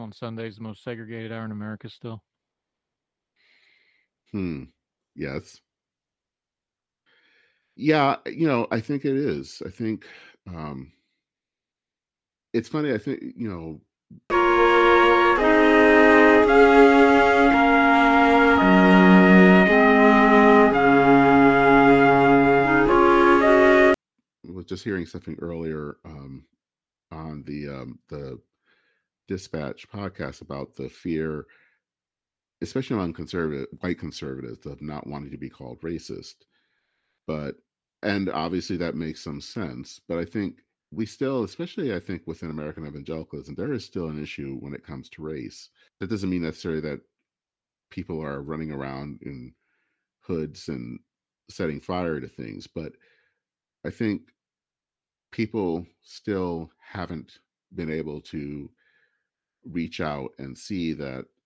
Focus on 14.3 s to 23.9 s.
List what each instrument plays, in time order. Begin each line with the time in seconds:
14.30 cello A#3, clarinet F4, violin A#4, trumpet C#5
15.36 cello C4, clarinet D#4, violin G#4, trumpet D#5
16.43 cello C#4, clarinet C#4, trumpet F5
17.52 cello A#3, violin A#4
18.57 cello F#3, trumpet D#5
19.66 cello G#3, clarinet C4, violin G#4
20.71 cello C#3, clarinet C#4, trumpet F5
22.63 clarinet D#4
22.86 cello C#4, clarinet F4, trumpet C#5
23.41 clarinet F#4, trumpet D#5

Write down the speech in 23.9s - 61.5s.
I was just hearing something earlier um on the um the dispatch podcast about the fear especially among conservative white conservatives of not wanting to be called racist but and obviously that makes some sense but i think we still especially i think within american evangelicalism there is still an issue when it comes to race. That doesn't mean necessarily that people are running around in hoods and setting fire to things, but I think people still haven't been able to reach out and see that